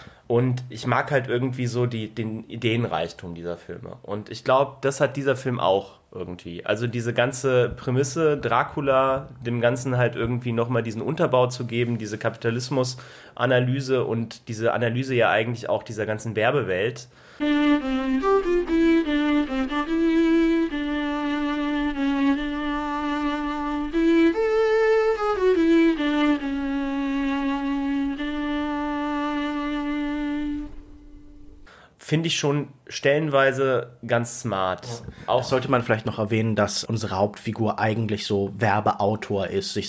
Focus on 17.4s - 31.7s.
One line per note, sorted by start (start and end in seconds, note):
17.40 17.80 D4
17.80 18.21 C4
18.21 18.42 G4
18.44 18.65 F4
18.68 19.05 E4
19.05 19.46 D4
19.47 19.68 C4
19.69 19.86 D4
19.86 20.69 E4
20.70 21.94 D4
21.94 22.36 C#4
22.36 23.91 D4
23.93 24.34 E4
24.34 25.16 A4
25.16 25.36 G#4
25.36 25.55 F#4
25.55 25.96 E4
25.97 26.38 D4
26.40 28.15 C#4
28.18 30.66 D4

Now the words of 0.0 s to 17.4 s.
Und ich mag halt irgendwie so die, den Ideenreichtum dieser Filme. Und ich glaube, das hat dieser Film auch irgendwie. Also diese ganze Prämisse, Dracula, dem Ganzen halt irgendwie nochmal diesen Unterbau zu geben, diese Kapitalismus-Analyse und diese Analyse ja eigentlich auch dieser ganzen Werbewelt